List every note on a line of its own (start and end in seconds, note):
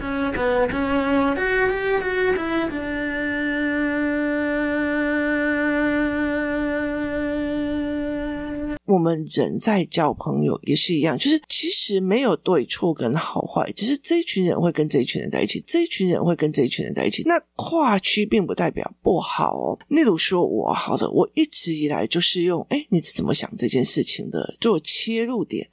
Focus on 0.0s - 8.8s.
0.00 0.34 C#4
0.35 0.69 B3
0.71 1.36 C#4
1.36 1.69 F#4
1.69 2.01 G4
2.01 2.34 F#4
2.36 2.69 E4
2.70 8.77 D4